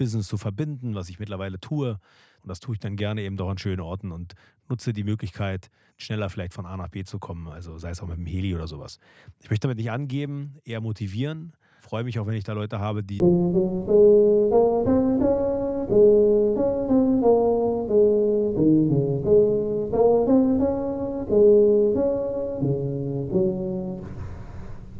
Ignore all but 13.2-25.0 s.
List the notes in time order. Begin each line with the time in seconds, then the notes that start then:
13.20 F3
13.53 F#3
13.87 G#3
14.51 A#3
14.85 C4
15.20 C#4
15.89 G#3
16.56 C#4
16.88 C4
17.21 A#3
17.88 G#3
18.56 D#3
18.89 C#3
19.24 G#3
19.93 A#3
20.26 C4
20.59 C#4
21.30 G#3
21.94 C#4
22.61 C#3
23.32 F#3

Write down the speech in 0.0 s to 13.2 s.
Business zu verbinden, was ich mittlerweile tue. Und das tue ich dann gerne eben doch an schönen Orten und nutze die Möglichkeit, schneller vielleicht von A nach B zu kommen, also sei es auch mit dem Heli oder sowas. Ich möchte damit nicht angeben, eher motivieren freue mich auch, wenn ich da Leute habe, die